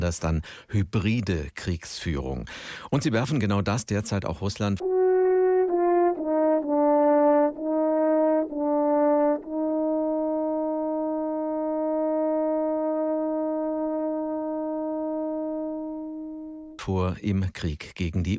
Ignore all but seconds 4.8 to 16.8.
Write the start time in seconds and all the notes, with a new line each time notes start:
4.80 F#4
5.68 F4
6.17 D#4
6.61 D4
7.56 D#4
8.49 D4
9.42 D#4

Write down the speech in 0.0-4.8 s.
das dann hybride Kriegsführung. Und sie werfen genau das derzeit auch Russland